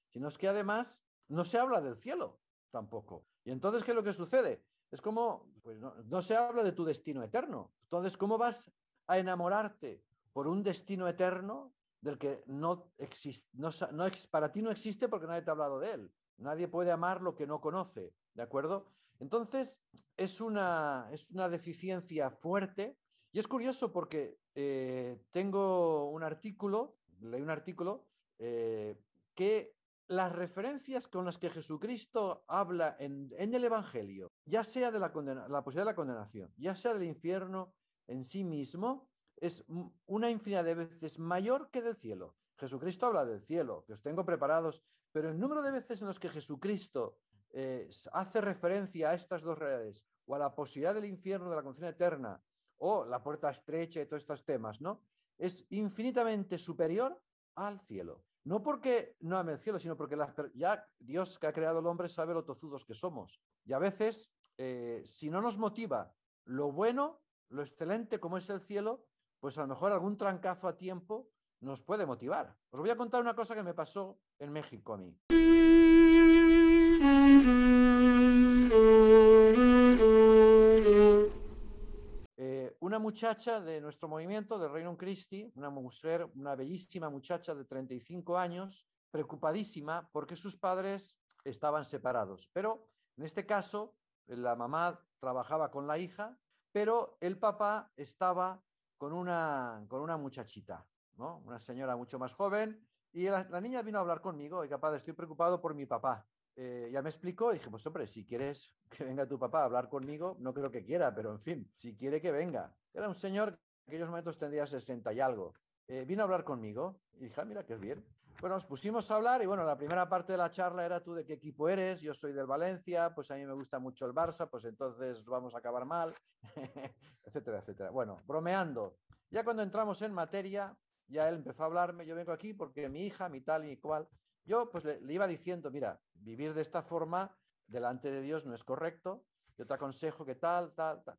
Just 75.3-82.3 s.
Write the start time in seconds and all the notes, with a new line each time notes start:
75.30 E4
77.00 C#4
77.43 B3
78.70 A3
79.54 B3
79.98 A3
80.82 G#3